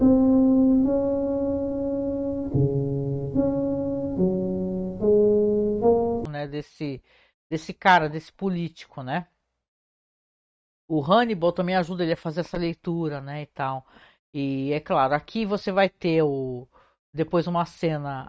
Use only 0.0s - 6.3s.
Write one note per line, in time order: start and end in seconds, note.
0.00 0.83 C4
0.84 2.50 C#4
2.54 3.34 C#3
3.34 4.17 C#4
4.17 5.00 F#3
5.00 5.81 G#3
5.81 6.23 A#3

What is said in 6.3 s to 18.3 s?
né, desse, desse cara, desse político, né? O Hannibal também ajuda ele a fazer essa leitura, né, e tal. E é claro, aqui você vai ter o depois uma cena